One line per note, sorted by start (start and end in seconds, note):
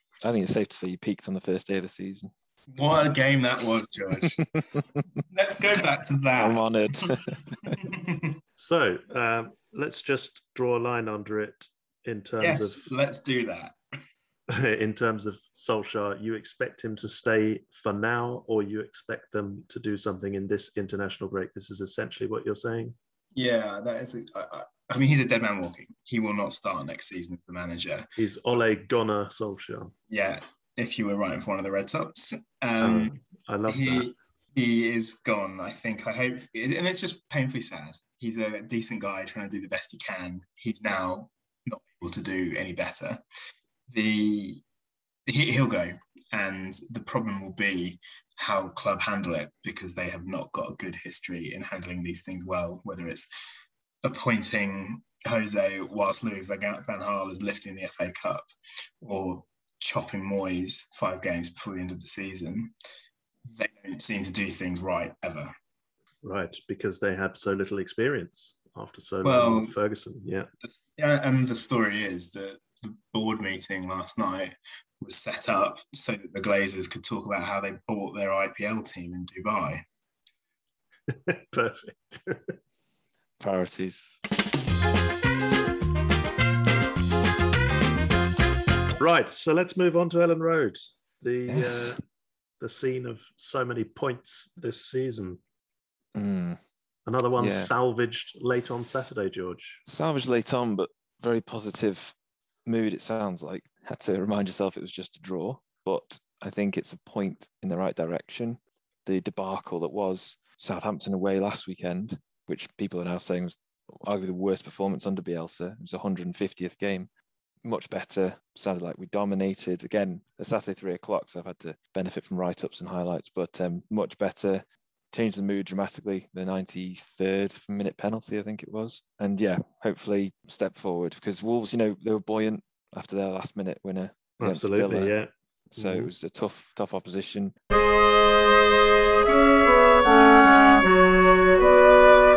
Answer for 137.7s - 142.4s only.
137.70 139.26 G#3
137.70 140.04 G#4
137.70 139.25 C5
137.70 139.23 D#5
139.23 139.65 C#4
139.23 141.58 C#5
139.23 140.01 E5
139.65 140.04 B3
140.02 140.43 A3
140.02 140.82 C#4
140.02 140.80 F#5
140.43 140.82 G#3
140.82 141.58 F#3
140.82 142.37 F#4
140.82 141.59 C#5
141.58 142.36 B3
141.58 142.36 B4
141.58 142.37 D5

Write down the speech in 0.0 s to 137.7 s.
I think it's safe to say you peaked on the first day of the season. what a game that was, George. Let's go back to that. I'm that. honoured. So um, let's just draw a line under it in terms yes, of let's do that. in terms of Solskjaer, you expect him to stay for now, or you expect them to do something in this international break? This is essentially what you're saying. Yeah, that is. I I- mean, he's a dead man walking. He will not start next season as the manager. He's Ole Gunnar Solskjaer. Yeah, if you were writing for one of the Red Sox. Um, Um, I love that. he he is gone. I think. I hope, and it's just painfully sad. He's a decent guy trying to do the best he can. He's now not able to do any better. The he, he'll go. And the problem will be how club handle it because they have not got a good history in handling these things well, whether it's appointing Jose whilst Louis Van Gaal is lifting the FA Cup or chopping Moyes five games before the end of the season. They don't seem to do things right ever. Right, because they have so little experience after so Well- long. Ferguson, yeah. Yeah, and the story is that the board meeting last night was set up so that the Glazers could talk about how they bought their IPL team in Dubai. Perfect. Priorities. Right, so let's move on to Elland Road, the Yes. uh, the scene of so many points this season. Mm. Another one Yeah. salvaged late on Saturday, George. Salvage late on, but very positive mood, it sounds like. Had to remind yourself it was just a draw, but I think it's a point in the right direction. The debacle that was Southampton away last weekend, which people are now saying was arguably the worst performance under Bielsa. It was 150th game. Much better. Sounded like we dominated. Again, a Saturday three o'clock, so I've had to benefit from write ups and highlights, but um, much better. Changed the mood dramatically. The 93rd minute penalty, I think it was. And yeah, hopefully step forward because Wolves, you know, they were buoyant after their last minute winner. Absolutely, yeah. So it Mhm. was a tough, tough opposition.